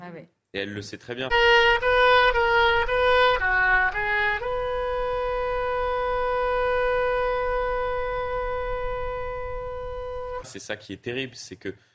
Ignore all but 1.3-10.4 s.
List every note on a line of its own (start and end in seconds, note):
1.30 1.79 A#4
1.81 2.33 B4
2.33 2.85 A#4
2.87 3.39 B4
3.39 3.91 F#4
3.93 4.40 G#4
4.40 10.40 B4